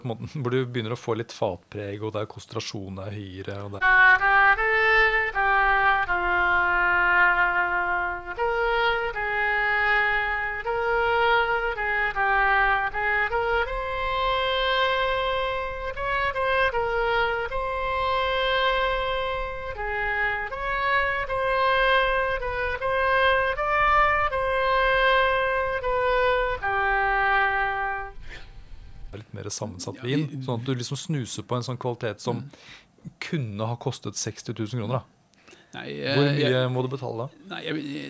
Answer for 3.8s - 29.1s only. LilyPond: \new Staff \with { instrumentName = "oboe" } { \time 4/4 \tempo 4 = 79 fis'8 g'8 a'4 g'4 f'4~ | f'2 ais'4 gis'4~ | gis'4 ais'4. gis'8 g'4 | gis'8 ais'8 c''2. |
cis''8 c''8 ais'4 c''2~ | c''4 gis'4 cis''4 c''4~ | c''8 b'8 c''4 d''4 c''4~ | c''4 b'4 g'2 | }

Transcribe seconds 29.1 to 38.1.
er litt mer sammensatt ja, vin, sånn at du liksom snuser på en sånn kvalitet som mm. kunne ha kostet 60 000 kroner, da. Nei, jeg, Hvor mye jeg, må du betale da? Nei, jeg,